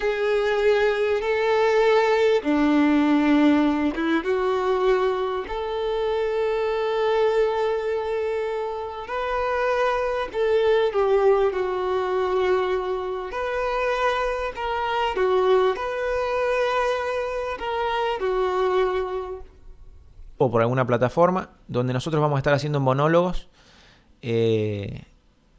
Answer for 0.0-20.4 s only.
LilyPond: \new Staff \with { instrumentName = "violin" } { \time 4/4 \tempo 4 = 99 gis'2 a'2 | d'2~ d'8 e'8 fis'4~ | fis'4 a'2.~ | a'2. b'4~ |
b'4 a'4 g'4 fis'4~ | fis'2 b'2 | ais'4 fis'4 b'2~ | b'4 ais'4 fis'2 | }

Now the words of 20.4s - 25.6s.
o por alguna plataforma, donde nosotros vamos a estar haciendo monólogos eh,